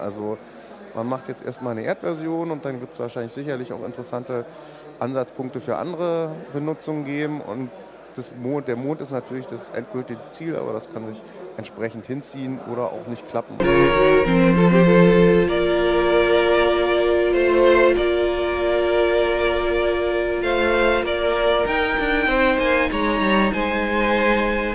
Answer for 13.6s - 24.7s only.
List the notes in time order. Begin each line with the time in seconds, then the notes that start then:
13.60 C#3 F4 A#4 C#5
13.92 D#3 F#4
14.25 F3 C4 C5
14.55 F4 A4
14.67 C4 G4
14.86 F4 A4
15.47 A#3 A#4 D5
17.32 A3 C5
17.95 A#3 A#4 D5
20.41 A3 C5 F5
21.03 A#3 A#4 D5
21.66 D#4 G5
21.99 D4
22.26 C4 C5
22.58 A#3 G#5
22.91 G#3 C#5 A#5
23.20 G3
23.52 G#3 C5 G#5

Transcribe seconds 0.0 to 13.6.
Also man macht jetzt erstmal eine Erdversion und dann wird es wahrscheinlich sicherlich auch interessante Ansatzpunkte für andere Benutzungen geben. Und das Mond, der Mond ist natürlich das endgültige Ziel, aber das kann sich entsprechend hinziehen oder auch nicht klappen.